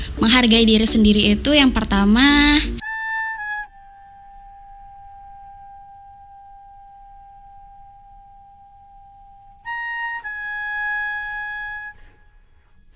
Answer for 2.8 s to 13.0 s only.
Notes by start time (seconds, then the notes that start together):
2.80 A5
3.36 G#5
3.65 G5
9.64 A#5
10.22 G#5